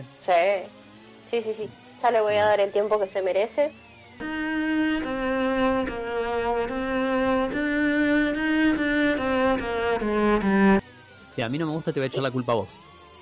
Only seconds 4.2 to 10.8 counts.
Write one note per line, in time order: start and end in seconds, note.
4.20 5.02 D#4
5.04 5.86 C4
5.87 6.68 A#3
6.68 7.51 C4
7.52 8.34 D4
8.35 8.76 D#4
8.76 9.17 D4
9.17 9.58 C4
9.59 10.00 A#3
10.00 10.41 G#3
10.41 10.79 G3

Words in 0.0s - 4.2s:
Sí, sí, sí, sí. Ya le voy a dar el tiempo que se merece.